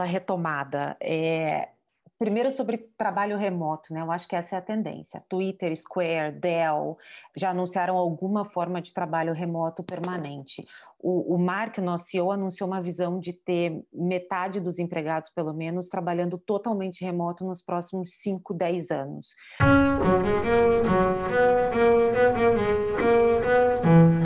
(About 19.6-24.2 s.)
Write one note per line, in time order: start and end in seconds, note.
19.60 20.00 C#4
20.04 20.23 F#3
20.23 20.43 G#3
20.43 20.86 A#3
20.87 21.29 F#3
21.29 21.72 B3
21.72 22.14 A#3
22.14 22.35 B3
22.35 22.56 A#3
22.56 22.98 G#3
23.00 23.42 A#3
23.43 23.84 B3
23.84 24.25 E3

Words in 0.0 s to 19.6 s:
retomada. É, Primeiro sobre trabalho remoto, né? Eu acho que essa é a tendência. Twitter, Square, Dell já anunciaram alguma forma de trabalho remoto permanente. O, o Mark, nosso CEO, anunciou uma visão de ter metade dos empregados, pelo menos, trabalhando totalmente remoto nos próximos 5, 10 anos.